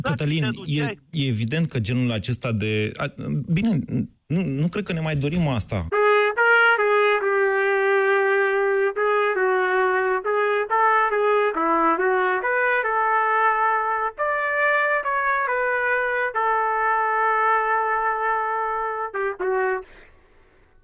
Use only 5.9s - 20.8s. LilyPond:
\new Staff \with { instrumentName = "trumpet" } { \time 4/4 \tempo 4 = 138 gis'4 ais'4 gis'4 g'4~ | g'2. gis'4 | fis'2 gis'4 a'4 | gis'4 e'4 fis'4 b'4 |
a'2. d''4~ | d''4 cis''4 b'2 | a'1~ | a'2~ a'8 g'8 fis'4 | }